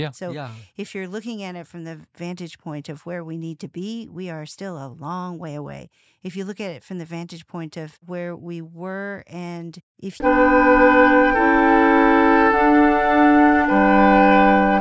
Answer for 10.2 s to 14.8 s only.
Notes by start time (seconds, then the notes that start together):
10.20 B3 D4 B4 G5
11.33 C#4 E4 A4
12.51 D4 F#5
13.67 G3 B4 G5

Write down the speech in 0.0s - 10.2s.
Yeah. So Yeah. if you're looking at it from the vantage point of where we need to be, we are still a long way away. If you look at it from the vantage point of where we were and if